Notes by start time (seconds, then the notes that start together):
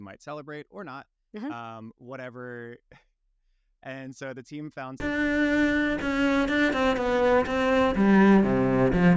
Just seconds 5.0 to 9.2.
5.00 D4
6.01 C#4
6.48 D4
6.73 C4
6.96 B3
7.46 C4
7.95 G3
8.43 C3
8.92 F3